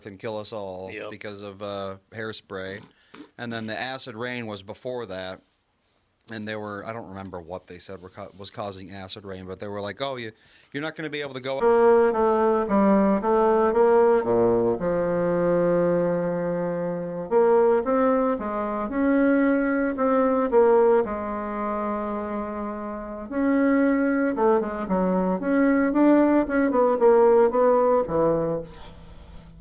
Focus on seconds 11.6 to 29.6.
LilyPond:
\new Staff \with { instrumentName = "bassoon" } { \time 4/4 \tempo 4 = 113 ais4 a4 g4 a4 | ais4 ais,4 f2~ | f2~ f8. ais4 c'16~ | c'8. gis4 cis'2 c'16~ |
c'8. ais4 gis2~ gis16~ | gis2 cis'2 | a8 gis8 fis4 cis'4 d'4 | cis'8 b8 ais4 b4 e4 | }